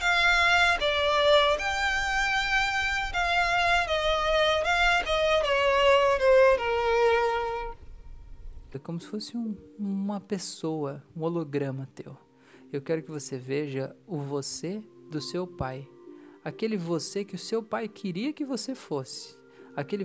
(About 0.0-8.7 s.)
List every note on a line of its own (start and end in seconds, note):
0.00 0.77 F5
0.80 1.57 D5
1.58 3.12 G5
3.13 3.87 F5
3.87 4.64 D#5
4.64 5.02 F5
5.06 5.43 D#5
5.43 6.19 C#5
6.19 6.57 C5
6.57 7.72 A#4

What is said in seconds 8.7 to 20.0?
é como se fosse um, uma pessoa, um holograma teu. Eu quero que você veja o você do seu pai, aquele você que o seu pai queria que você fosse aquele